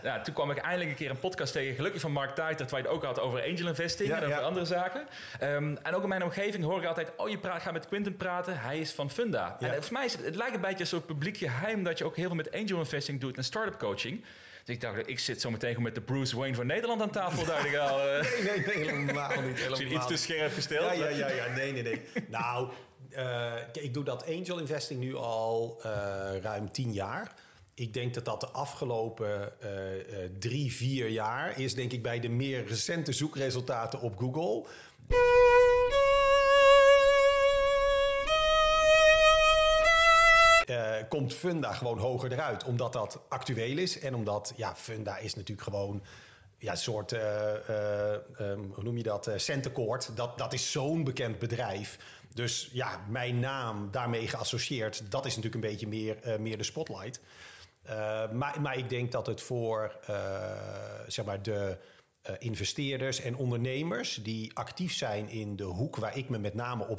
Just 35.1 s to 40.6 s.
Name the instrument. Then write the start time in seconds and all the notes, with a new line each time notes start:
violin
35.11 B4
35.90 C#5
38.26 D#5
39.84 E5